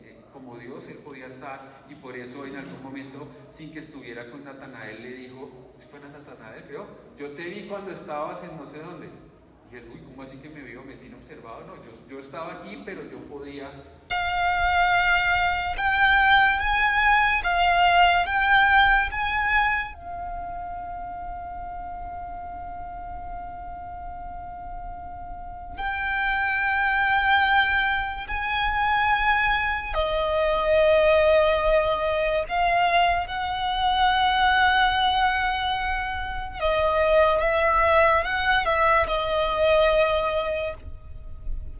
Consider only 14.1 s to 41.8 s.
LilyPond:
\new Staff \with { instrumentName = "violin" } { \time 4/4 \tempo 4 = 72 f''2 g''4 gis''4 | f''4 g''4 gis''4 f''4~ | f''1~ | f''2 g''2~ |
g''4 gis''2 dis''4~ | dis''2 f''4 fis''4~ | fis''2. dis''4 | e''4 fis''8 e''8 dis''2 | }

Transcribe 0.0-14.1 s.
como Dios, Él podía estar y por eso en algún momento, sin que estuviera con Natanael, le dijo, si fue Natanael, creo, yo te vi cuando estabas en no sé dónde. Y él, uy, ¿cómo así que me vio? ¿Me tiene observado? No, yo, yo estaba aquí, pero yo podía